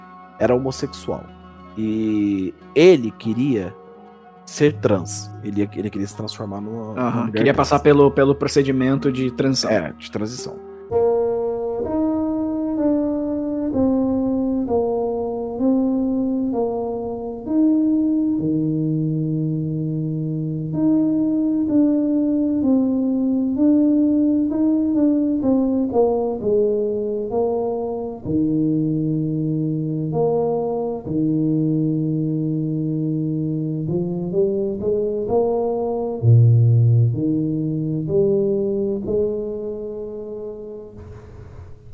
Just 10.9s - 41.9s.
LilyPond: \new Staff \with { instrumentName = "tuba" } { \time 4/4 \tempo 4 = 64 ais4 dis'4 d'4 c'4 | ais4 c'4 ais4 dis'4 | dis2~ dis8 dis'4 d'8~ | d'8 c'4 d'4 dis'8 d'8 c'8 |
ais8 gis4 ais4 dis4.~ | dis8 ais4 dis2~ dis8~ | dis8 f8 g8 gis8 ais4 ais,4 | dis4 g4 gis2 | }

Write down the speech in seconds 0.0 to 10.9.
era homossexual. E ele queria ser trans. Ele, ele queria se transformar Aham, mulher Queria trans. passar pelo, pelo procedimento de transição. É, de transição.